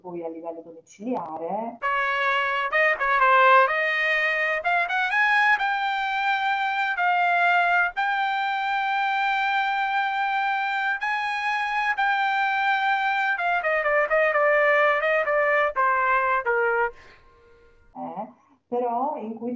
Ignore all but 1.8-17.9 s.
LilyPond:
\new Staff \with { instrumentName = "trumpet" } { \time 4/4 \tempo 4 = 127 cis''2 dis''8 cis''8 c''4 | dis''2 f''8 fis''8 gis''4 | g''2. f''4~ | f''4 g''2.~ |
g''2.~ g''8 gis''8~ | gis''4. g''2~ g''8~ | g''8 f''8 dis''8 d''8 dis''8 d''4. | dis''8 d''4 c''4. ais'4 | }